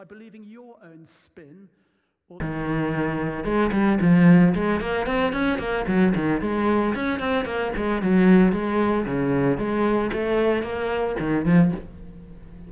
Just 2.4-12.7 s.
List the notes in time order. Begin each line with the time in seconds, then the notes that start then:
2.40 D#3
3.44 G#3
3.72 G3
4.01 F3
4.54 G#3
4.80 A#3
5.06 C4
5.32 C#4
5.58 A#3
5.87 F#3
6.15 D#3
6.41 G#3
6.94 C#4
7.19 C4
7.45 A#3
7.76 G#3
8.01 F#3
8.52 G#3
9.05 C#3
9.57 G#3
10.12 A3
10.63 A#3
11.19 D#3
11.45 F3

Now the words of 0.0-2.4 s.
believing your own spin or